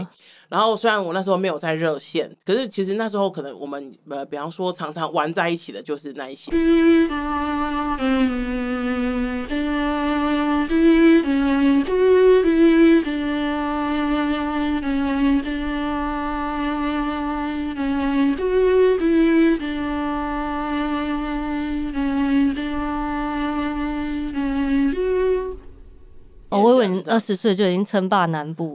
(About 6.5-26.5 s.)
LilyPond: \new Staff \with { instrumentName = "viola" } { \time 4/4 \tempo 4 = 101 e'4 d'4. c'8 b4~ | b4 d'2 e'4 | cis'4 fis'4 e'4 d'4~ | d'2 cis'4 d'4~ |
d'2. cis'4 | fis'4 e'4 d'2~ | d'2 cis'4 d'4~ | d'2 cis'4 fis'4 | }